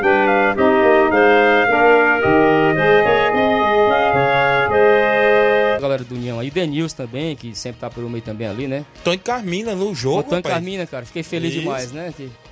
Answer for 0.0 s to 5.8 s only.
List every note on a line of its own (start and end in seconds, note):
0.00 0.56 G3
0.00 0.55 D4
0.00 0.55 B4
0.00 0.27 G5
0.27 0.54 F5
0.55 0.82 C4
0.55 1.66 D#4
0.55 1.10 G4
0.55 1.11 D#5
0.82 1.09 A#3
1.10 1.65 G#3
1.10 1.67 C5
1.10 2.21 F5
1.67 2.23 A#3
1.67 2.20 D4
1.67 2.75 A#4
2.20 2.76 D#3
2.20 2.75 G4
2.20 3.86 D#5
2.75 3.04 G#3
2.75 5.78 G#4
2.75 3.02 C5
3.04 3.32 A#3
3.04 3.31 C#5
3.33 3.61 C4
3.33 4.13 D#5
3.61 3.86 G#3
3.86 4.12 C#4
3.86 4.70 F5
4.12 4.67 C#3
4.12 4.68 C#5
4.68 5.78 G#3
4.68 5.79 C5
4.68 5.79 D#5